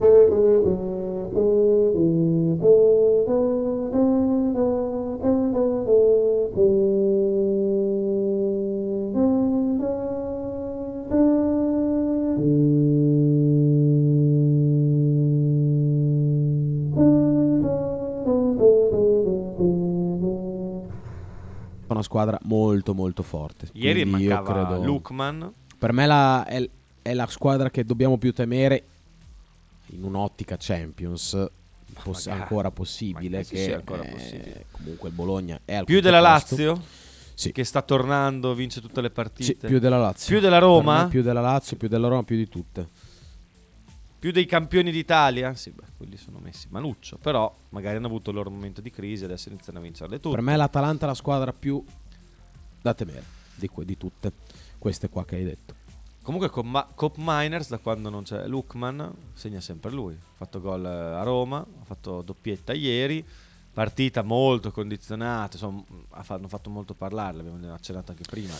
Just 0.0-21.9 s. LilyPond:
\new Staff \with { instrumentName = "tuba" } { \time 4/4 \tempo 4 = 92 a8 gis8 fis4 gis4 e4 | a4 b4 c'4 b4 | c'8 b8 a4 g2~ | g2 c'4 cis'4~ |
cis'4 d'2 d4~ | d1~ | d2 d'4 cis'4 | b8 a8 gis8 fis8 f4 fis4 | }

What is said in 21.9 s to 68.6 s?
è una squadra molto, molto forte. Ieri Quindi io mancava credo... Lukman. Per me la- è, è la squadra che dobbiamo più temere in un'ottica Champions. poss- magari. ancora possibile. Sì, che sì, ancora eh, possibile. Comunque il Bologna è al Più della posto. Lazio? Sì. Che sta tornando, vince tutte le Sì, partite. più della Lazio. Più della Roma? Più della Lazio, più della Roma, più di tutte. Più dei campioni d'Italia? Sì, beh, quelli sono messi maluccio. Però magari hanno avuto il loro momento di crisi, adesso iniziano a vincerle tutte. Per me l'Atalanta è la squadra più da temere di, que- di tutte. Queste qua che hai detto. Comunque con Ma- Cop Miners, da quando non c'è Lukman, segna sempre lui. Ha fatto gol eh, a Roma, ha fatto doppietta ieri. Partita molto condizionata, insomma, hanno fatto molto parlare, l'abbiamo accennato anche prima.